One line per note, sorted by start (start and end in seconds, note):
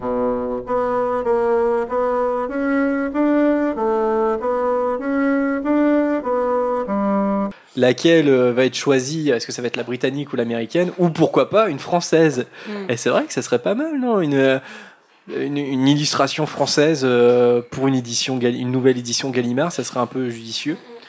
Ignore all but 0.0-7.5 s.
0.00 0.61 B2
0.66 1.24 B3
1.24 1.86 A#3
1.88 2.48 B3
2.48 3.11 C#4
3.13 3.75 D4
3.75 4.38 A3
4.39 4.99 B3
4.99 5.61 C#4
5.63 6.22 D4
6.22 6.85 B3
6.86 7.49 G3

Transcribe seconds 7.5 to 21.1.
laquelle euh, va être choisie? Est-ce que ça va être la britannique ou l'américaine? Ou pourquoi pas une française? Mm. Et c'est vrai que ça serait pas mal, non? Une, euh, une, une illustration française pour une édition, une nouvelle édition Gallimard, ça serait un peu judicieux.